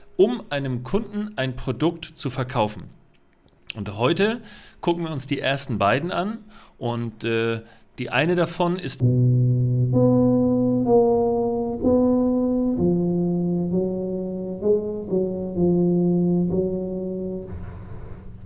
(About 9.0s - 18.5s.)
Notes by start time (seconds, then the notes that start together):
9.00 B2
9.92 B3
10.85 A#3
11.83 B3
12.78 F3
13.71 F#3
14.61 G#3
15.09 F#3
15.55 F3
16.50 F#3